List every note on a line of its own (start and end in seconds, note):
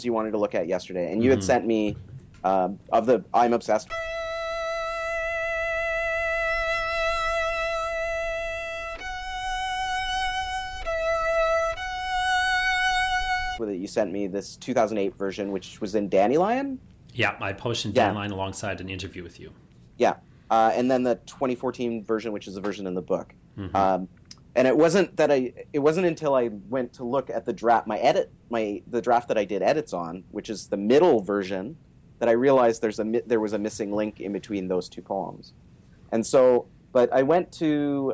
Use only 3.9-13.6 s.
3.90 8.98 E5
9.00 10.84 F#5
10.85 11.76 E5
11.76 13.58 F#5